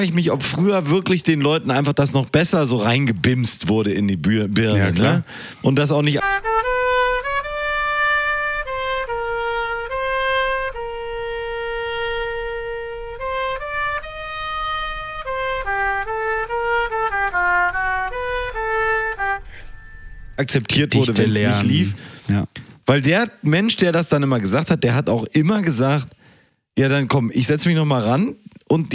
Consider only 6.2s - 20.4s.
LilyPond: \new Staff \with { instrumentName = "oboe" } { \time 4/4 \tempo 4 = 146 g'8 a'8 b'4. cis''8 d''4~ | d''2 c''4 ais'4~ | ais'4 c''2 ais'4~ | ais'1~ |
ais'4 c''4 d''4 dis''4~ | dis''2 c''4 g'4 | a'4 ais'4 a'8 g'8 f'4 | fis'4 b'4 a'4. g'8 | }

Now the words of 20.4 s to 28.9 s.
akzeptiert wurde, Dichte wenn es nicht lief. Ja. Weil der Mensch, der das dann immer gesagt hat, der hat auch immer gesagt, ja dann komm, ich setze mich noch mal ran. Und